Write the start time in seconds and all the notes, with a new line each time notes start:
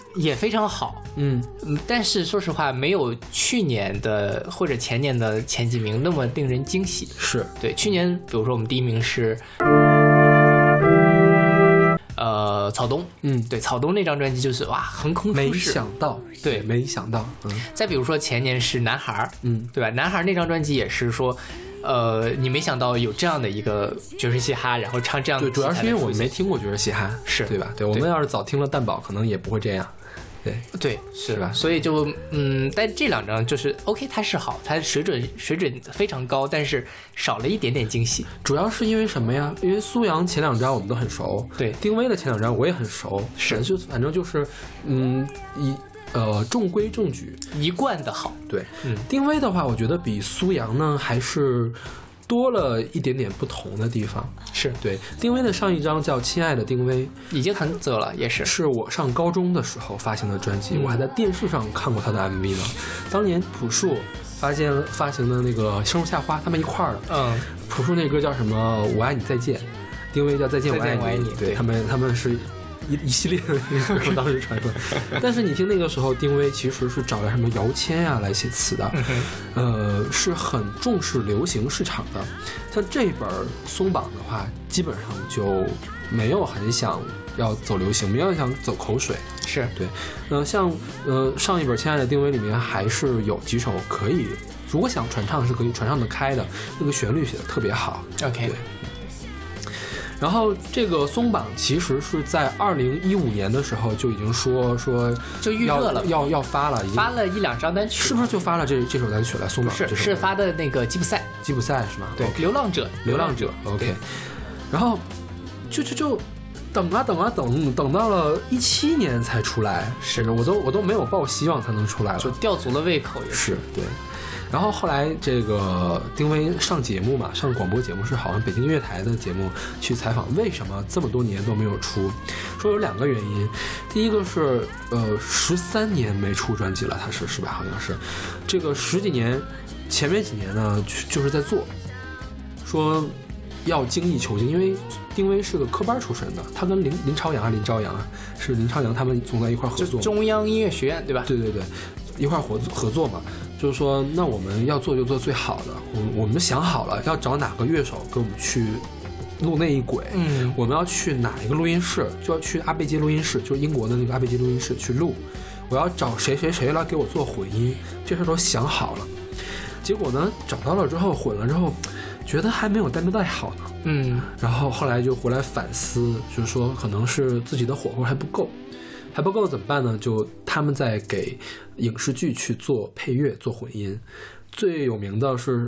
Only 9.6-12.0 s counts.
9.60 D3 A3 F4 D5
10.80 E3 G3 G4 E5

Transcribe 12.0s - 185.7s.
呃草东，嗯，对，草东那张专辑就是哇横空出世，没想到，对。没想到，嗯。再比如说前年是男孩儿，嗯，对吧？男孩儿那张专辑也是说，呃，你没想到有这样的一个爵士嘻哈，然后唱这样的对，主要是因为我们没听过爵士嘻哈，是对吧？对，我们要是早听了蛋堡，可能也不会这样。对，对，是吧？所以就嗯，但这两张就是 OK，它是好，它水准水准非常高，但是少了一点点惊喜。主要是因为什么呀？因为苏阳前两张我们都很熟，对。丁威的前两张我也很熟，是。就反正就是，嗯，一呃中规中矩。一贯的好，对，嗯。丁威的话，我觉得比苏阳呢还是多了一点点不同的地方。是对，丁薇的上一张叫《亲爱的丁薇》，已经很久了，也是是我上高中的时候发行的专辑，嗯我还在电视上看过他的 MV 呢。当年朴树发现发行的那个《生如夏花》，他们一块儿的。嗯，朴树那歌叫什么？我爱你再见。丁薇叫再见再我爱你对对他们他们是一一系列的那个 当时传出来。但是你听那个时候，丁薇其实是找了什么姚谦啊、来写词的，呃，是很重视流行市场的。像这本儿松绑的话，基本上就没有很想要走流行，没有想走口水。是对，呃，像呃上一本《亲爱的丁威》里面还是有几首可以，如果想传唱是可以传唱的开的，那个旋律写的特别好。OK 对。然后这个松绑其实是在二零一五年的时候就已经说说就预热了要要要发了，已经。发了一两张单曲，是不是就发了这这首单曲了松绑？是是发的那个吉普赛，吉普赛是吗？对流浪者，流浪者，OK。然后就就就等啊等啊等，等到了一七年才出来，是。我都我都没有抱希望它能出来了，就吊足了胃口，也是对。然后后来这个丁薇上节目嘛，上广播节目是好像北京音乐台的节目去采访，为什么这么多年都没有出？说有两个原因，第一个是呃十三年没出专辑了，他是是吧？好像是这个十几年前面几年呢就是在做，说要精益求精，因为丁薇是个科班出身的，他跟林林朝阳啊林朝阳啊是林朝阳他们总在一块合作，中央音乐学院对吧？对对对，一块儿合合作嘛，就是说，那我们要做就做最好的。我我们想好了要找哪个乐手跟我们去录那一轨，嗯我们要去哪一个录音室，就要去阿贝基录音室，就是英国的那个阿贝基录音室去录。我要找谁谁谁来给我做混音，这事都想好了。结果呢，找到了之后混了之后，觉得还没有戴没戴好呢。嗯，然后后来就回来反思，就是说可能是自己的火候还不够，还不够怎么办呢？就他们在给影视剧去做配乐、做混音，最有名的是